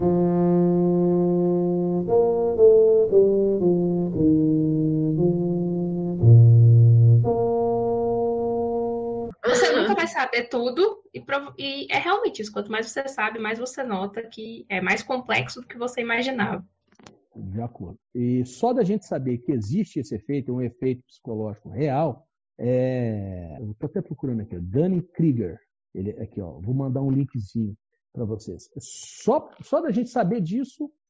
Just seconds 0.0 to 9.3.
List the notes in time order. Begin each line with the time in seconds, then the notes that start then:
0.00 F3
2.07 A#3
2.56 A3
3.10 G3
3.60 F3
4.14 D#3
5.16 F3
6.21 A#2
7.24 A#3